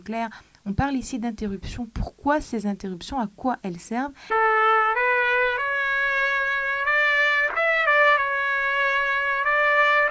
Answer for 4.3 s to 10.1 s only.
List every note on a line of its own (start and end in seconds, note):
4.30 4.95 A4
4.95 5.57 B4
5.57 6.85 C#5
6.85 7.49 D5
7.55 7.86 E5
7.86 8.17 D5
8.17 9.44 C#5
9.44 10.09 D5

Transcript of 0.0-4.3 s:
clair. On parle ici d'interruptions. Pourquoi ces interruptions? À quoi elles servent?